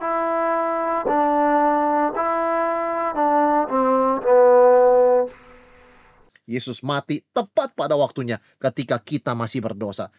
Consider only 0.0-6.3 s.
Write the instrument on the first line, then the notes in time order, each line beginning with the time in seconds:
trombone
0.00 E4
1.07 D4
2.15 E4
3.14 D4
3.68 C4
4.22 B3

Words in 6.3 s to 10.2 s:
Yesus mati tepat pada waktunya ketika kita masih berdosa.